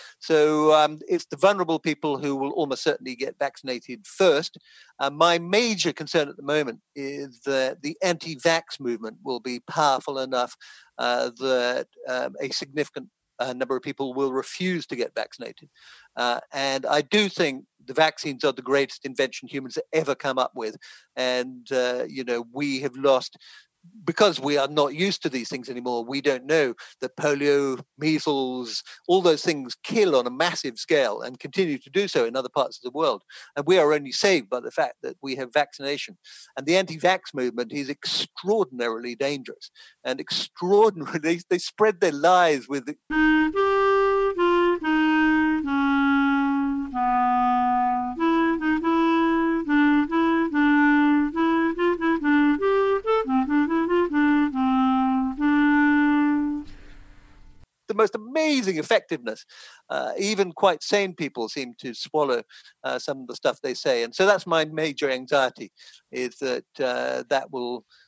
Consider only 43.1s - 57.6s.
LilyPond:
\new Staff \with { instrumentName = "clarinet" } { \time 4/4 \tempo 4 = 142 dis'4 g'2 f'4 | dis'2 cis'2~ | cis'4 b2. | e'4 dis'8 e'2 d'8~ |
d'8 e'4 d'2 e'8~ | e'8 f'8 e'8 d'4 g'4 a'8 | c'8 d'8 e'8 f'8 d'4 c'4~ | c'4 d'2. | }